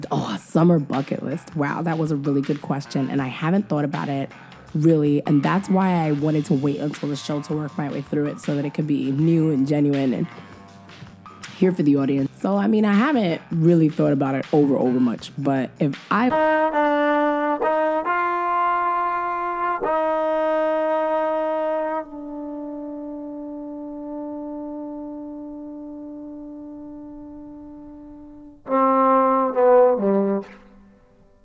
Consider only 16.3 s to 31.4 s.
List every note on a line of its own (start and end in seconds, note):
16.30 16.72 D#4
16.72 17.60 D4
17.62 18.05 D#4
18.05 19.81 F4
19.84 22.04 D#4
22.04 28.66 D4
28.66 29.53 C4
29.53 29.97 B3
29.97 30.41 G3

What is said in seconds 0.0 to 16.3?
Oh, a summer bucket list. Wow, that was a really good question, and I haven't thought about it really, and that's why I wanted to wait until the show to work my way through it so that it could be new and genuine and here for the audience. So, I mean, I haven't really thought about it over over much, but if I